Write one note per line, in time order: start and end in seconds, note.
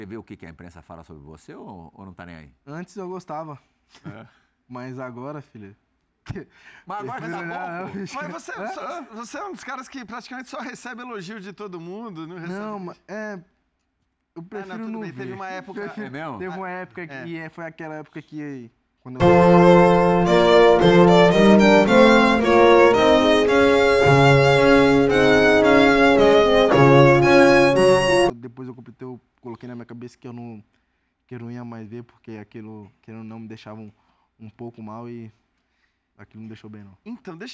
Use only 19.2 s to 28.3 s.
19.20 20.26 F3
19.20 21.32 F4
19.20 20.29 A4
19.20 20.25 C5
20.25 20.80 A#3
20.25 20.80 A#4
20.25 20.79 D5
20.80 21.32 F3
20.80 21.33 A4
20.80 21.07 C5
21.08 21.31 D5
21.31 21.85 G3
21.31 21.87 A#4
21.31 21.57 D#5
21.37 21.60 D#4
21.59 21.86 D4
21.59 21.85 G5
21.86 22.39 A3
21.86 22.40 C4
21.86 22.39 C5
21.86 22.40 F5
22.39 22.93 A#3
22.39 22.93 F4
22.39 23.19 A#4
22.39 22.93 C#5
22.93 23.47 C4
22.93 23.47 D#4
22.93 23.47 D#5
23.20 27.22 G#4
23.47 24.01 C#4
23.47 25.10 C#4
23.47 25.09 F5
24.04 24.56 C#3
24.56 25.08 C#4
25.08 25.61 C4
25.08 25.90 D#4
25.08 25.63 F#5
25.61 26.15 C#4
25.61 26.17 F5
25.90 26.43 C#4
26.17 26.70 G#3
26.17 26.71 D#5
26.43 26.70 C4
26.70 27.24 C#3
26.70 27.73 F4
26.70 27.21 C#5
27.21 27.75 C#4
27.21 28.30 C#5
27.21 27.75 G#5
27.73 28.29 F#3
27.73 28.00 F#4
27.73 28.29 A#5
28.07 28.30 F4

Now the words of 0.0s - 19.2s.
de ver o que que a imprensa fala sobre você ou, ou não tá nem aí? Antes eu gostava. Mas agora, filha. Mas agora tá bom, pô. Mas você, só- você é um dos caras que praticamente só recebe elogio de todo mundo, não recebe... Não, mas é. Eu prefiro tudo não bem, ver. teve uma época- Prefiro- É mesmo? Teve uma época que É. e é, foi aquela época que quando